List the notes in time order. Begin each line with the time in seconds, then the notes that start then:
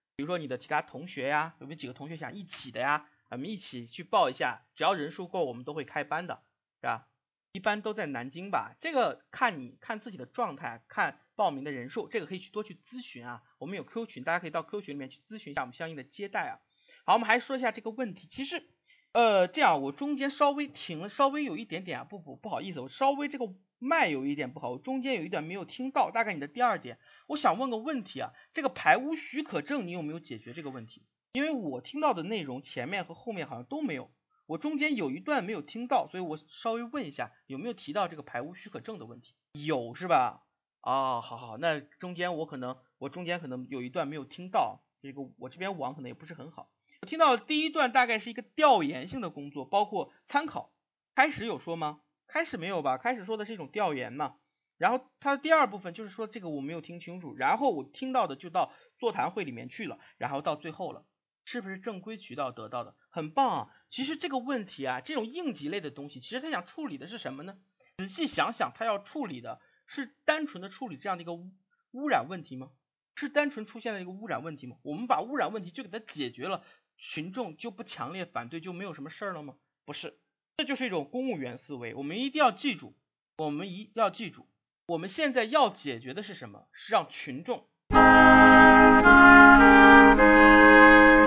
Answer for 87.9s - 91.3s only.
87.91 G#2 C4 D#4 G#4
89.02 G#3 C#4 F4
89.58 G4 A#4
90.16 D#4 G#4 C5